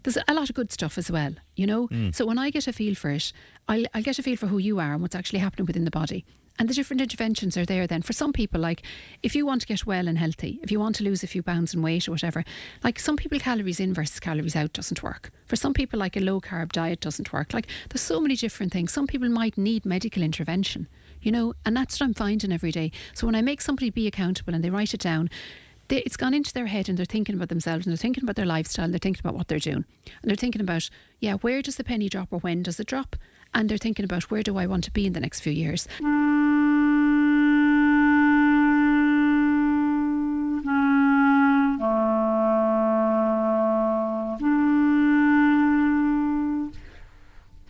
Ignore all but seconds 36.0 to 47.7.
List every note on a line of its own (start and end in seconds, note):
36.00 40.62 D4
40.63 41.78 C#4
41.78 44.38 A3
44.39 46.70 D4